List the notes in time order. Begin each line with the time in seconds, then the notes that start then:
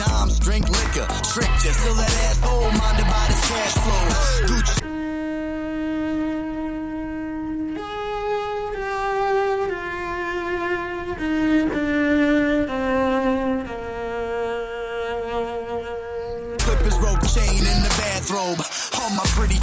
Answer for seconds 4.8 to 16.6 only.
4.81 D#4
7.76 G#4
8.74 G4
9.69 F4
11.18 D#4
11.73 D4
12.67 C4
13.65 A#3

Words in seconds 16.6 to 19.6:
slippers, rope chain in the bathrobe. All my pretty